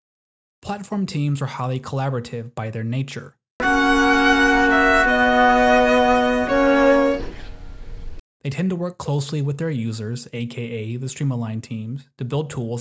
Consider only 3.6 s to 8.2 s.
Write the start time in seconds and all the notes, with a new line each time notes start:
3.60 A#3 C#4 F#4 F#5
4.71 E5
5.03 B3 D#5
6.47 A#3 C#4 C#5